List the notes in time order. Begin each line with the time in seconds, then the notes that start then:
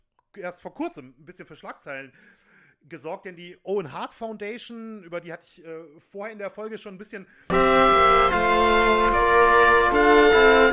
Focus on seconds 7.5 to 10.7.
7.50 C4 G4 C5 E5
7.91 A#3
8.30 A3 F4 F5
9.11 A#3 A#4 D5
9.91 D4 A4 F5
10.31 C4 E4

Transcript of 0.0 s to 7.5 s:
erst vor kurzem ein bisschen für Schlagzeilen gesorgt, denn die Owen Hart Foundation, über die hatte ich äh, vorher in der Folge schon ein bisschen